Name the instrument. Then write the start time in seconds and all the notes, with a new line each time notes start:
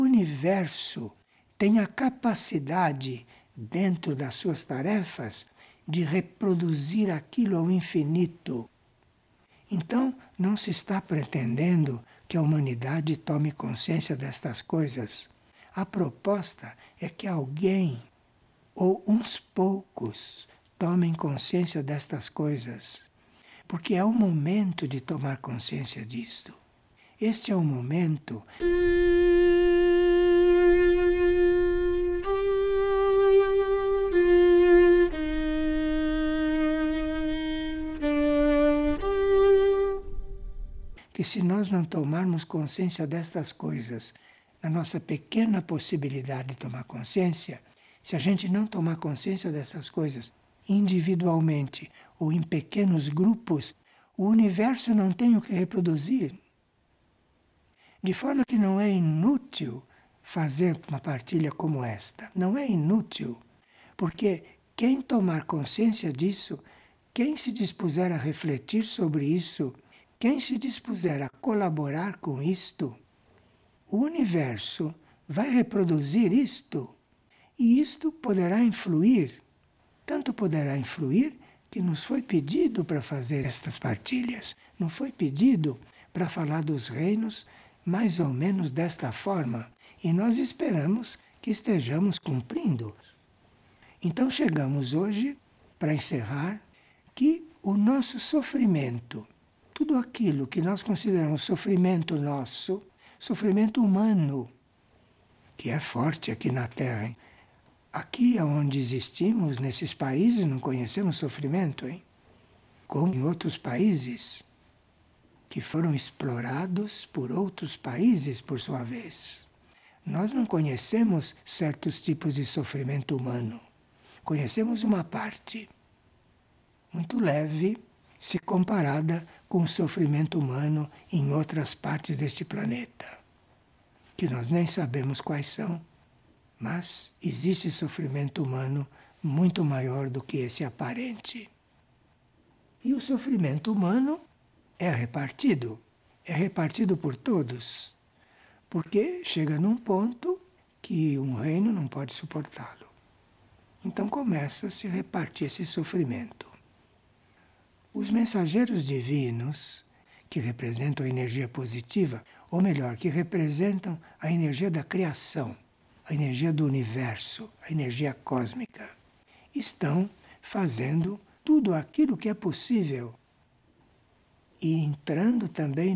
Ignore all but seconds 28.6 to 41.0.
viola
28.60 F4
32.23 G4
34.12 F4
35.12 D#4
38.00 D4
39.00 G4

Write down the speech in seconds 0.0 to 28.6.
universo tem a capacidade, dentro das suas tarefas, de reproduzir aquilo ao infinito. Então, não se está pretendendo que a humanidade tome consciência destas coisas. A proposta é que alguém, ou uns poucos, tomem consciência destas coisas, porque é o momento de tomar consciência disto. Este é o momento